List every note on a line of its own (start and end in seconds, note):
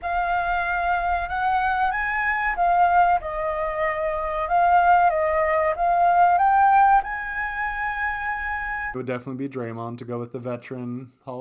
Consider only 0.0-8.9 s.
0.02 1.29 F5
1.29 1.91 F#5
1.91 2.55 G#5
2.56 3.19 F5
3.20 4.48 D#5
4.48 5.09 F5
5.09 5.73 D#5
5.76 6.37 F5
6.37 7.01 G5
7.03 8.94 G#5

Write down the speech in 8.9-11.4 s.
would definitely be Draymond to go with the veteran Hall